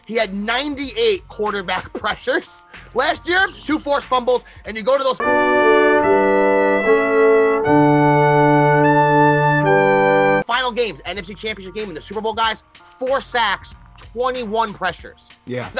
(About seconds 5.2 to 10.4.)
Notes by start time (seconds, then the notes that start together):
5.20 B3 D4 F#4 D5
5.61 A3
6.02 G3 B4 E5
6.84 A3 C#4 A4
7.63 D3 D4 F#5
8.83 A5
9.62 G3 B4 G5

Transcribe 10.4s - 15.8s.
final games, NFC Championship game and the Super Bowl guys, four sacks, 21 pressures. Yeah.